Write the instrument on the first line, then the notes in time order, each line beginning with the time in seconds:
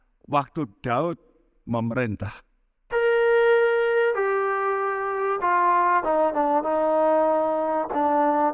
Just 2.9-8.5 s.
trombone
2.91 A#4
4.14 G4
5.41 F4
6.03 D#4
6.33 D4
6.63 D#4
7.93 D4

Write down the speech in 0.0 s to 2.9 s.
waktu Daud memerintah.